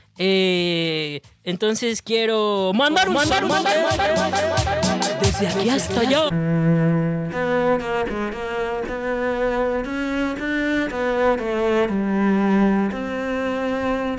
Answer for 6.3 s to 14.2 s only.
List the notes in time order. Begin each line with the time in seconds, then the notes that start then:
6.30 E3
7.32 B3
7.80 A#3
8.09 G#3
8.32 A#3
8.88 B3
9.85 C#4
10.39 D4
10.90 B3
11.38 A3
11.89 G3
12.91 C4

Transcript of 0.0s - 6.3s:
Eh, entonces quiero mandar un mandar- desde aquí hasta allá.